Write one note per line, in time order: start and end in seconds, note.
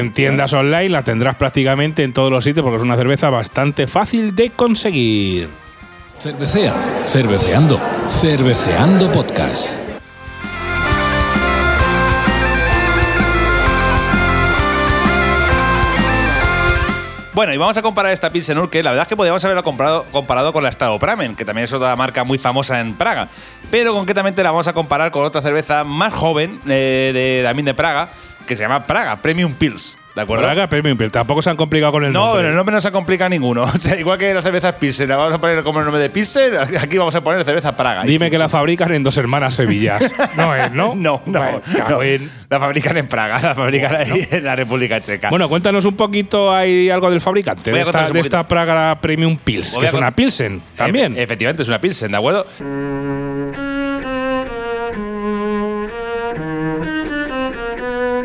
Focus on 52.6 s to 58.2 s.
52.60 53.54 C#3
53.55 54.02 C#4
54.02 54.46 C4
54.46 54.93 A#3
54.95 55.88 G#3
55.88 56.35 A#3
56.36 56.83 D#3
56.84 57.07 D#4
57.08 57.29 D4
57.29 57.52 C4
57.54 57.77 A#3
57.78 58.25 B3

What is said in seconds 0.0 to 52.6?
en tiendas online la tendrás prácticamente en todos los sitios porque es una cerveza bastante fácil de conseguir. Cervecea, cerveceando, cerveceando podcast. Bueno, y vamos a comparar esta Pilsen Urquell. La verdad es que podríamos haberlo comparado, comparado con la Pramen, que también es otra marca muy famosa en Praga. Pero concretamente la vamos a comparar con otra cerveza más joven eh, de, también de Praga, que se llama Praga Premium Pils. ¿De acuerdo? Praga Premium Pils. Tampoco se han complicado con el No, nombre. pero el nombre no se complica ninguno. O sea, igual que la cerveza Pilsen, la vamos a poner como el nombre de Pilsen, aquí vamos a poner cerveza Praga. Dime que la fabrican en dos hermanas Sevillas. No es, ¿no? No, no, Bueno, no. La fabrican en Praga, la fabrican ahí en la República Checa. Bueno, cuéntanos un poquito hay algo del fabricante de esta, de Praga Premium Pils, que es una Pilsen también. Efe- efectivamente, es una Pilsen, ¿de acuerdo?